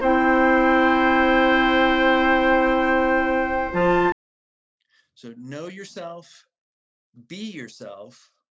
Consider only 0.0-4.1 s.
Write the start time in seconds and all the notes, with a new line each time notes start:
0.00 C4 E4 C5 G5
3.72 F3 F4 A5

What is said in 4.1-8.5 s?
so know yourself be yourself